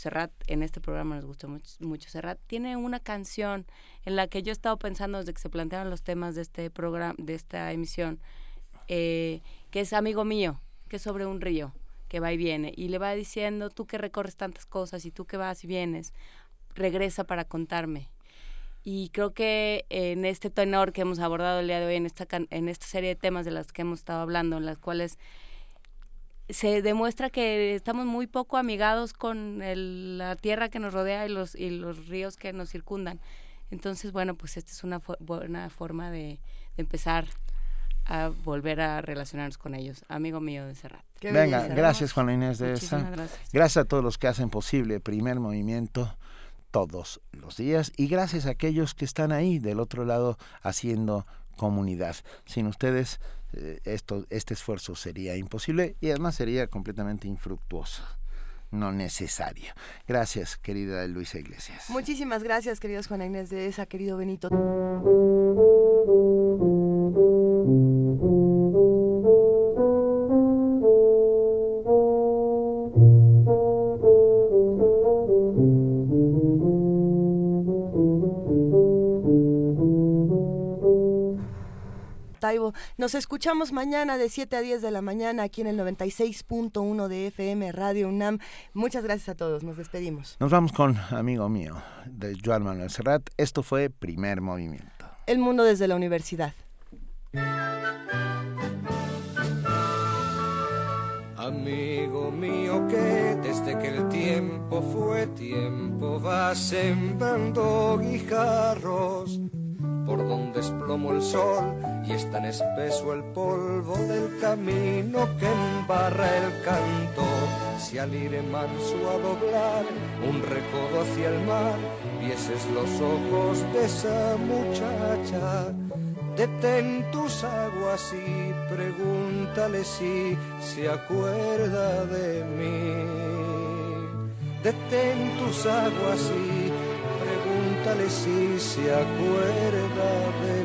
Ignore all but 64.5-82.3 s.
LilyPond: \new Staff \with { instrumentName = "tuba" } { \time 4/4 \tempo 4 = 114 fis4 g4 a4 g4 | f4 g4 c4 f4 | g4 a4 b4 c'4 | a2 ais2 |
ais,4 ais4 a4 g8 a8 | ais8 g8 c4 d8 dis8 f4~ | f4 fis8 e8 fis8 d8 g4 | d4 e4 fis4 g4 | }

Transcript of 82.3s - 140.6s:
Taibo. Nos escuchamos mañana de 7 a 10 de la mañana aquí en el 96.1 de FM Radio UNAM. Muchas gracias a todos, nos despedimos. Nos vamos con amigo mío de Joan Manuel Serrat. Esto fue Primer Movimiento. El mundo desde la universidad. Amigo mío que desde que el tiempo fue tiempo va sembrando guijarros por donde es plomo el sol y es tan espeso el polvo del camino que embarra el canto. Si al ir manso a doblar un recodo hacia el mar, vieses los ojos de esa muchacha Detén tus aguas y pregúntale si se acuerda de mí. Detén tus aguas y pregúntale si se acuerda de